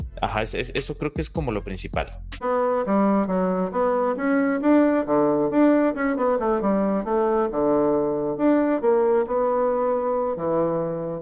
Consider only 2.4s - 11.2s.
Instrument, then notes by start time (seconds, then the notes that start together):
bassoon
2.41 B3
2.86 G3
3.27 F#3
3.71 B3
4.16 C#4
4.61 D4
5.06 D3
5.50 D4
5.94 C#4
6.16 B3
6.39 A3
6.61 G3
7.04 A3
7.51 D3
8.37 D4
8.81 A#3
9.27 B3
10.36 E3